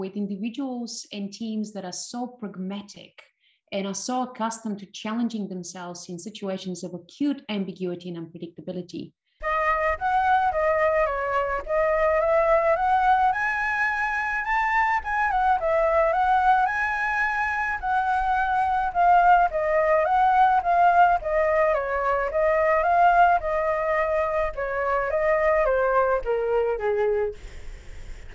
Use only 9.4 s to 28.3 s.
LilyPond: \new Staff \with { instrumentName = "flute" } { \time 4/4 \tempo 4 = 107 dis''4 fis''4 dis''4 cis''4 | dis''4 e''4 fis''4 gis''4~ | gis''4 a''4 gis''8 fis''8 e''4 | fis''4 gis''2 fis''4~ |
fis''4 f''4 dis''4 fis''4 | f''4 dis''4 cis''4 dis''4 | f''4 dis''2 cis''4 | dis''4 c''4 ais'4 gis'4 | }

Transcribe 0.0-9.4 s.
with individuals and teams that are so pragmatic and are so accustomed to challenging themselves in situations of acute ambiguity and unpredictability,